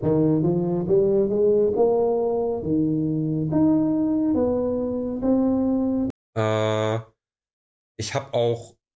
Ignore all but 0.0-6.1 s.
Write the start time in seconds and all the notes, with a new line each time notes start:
0.02 D#3
0.42 F3
0.87 G3
1.29 G#3
1.76 A#3
2.62 D#3
3.51 D#4
4.34 B3
5.22 C4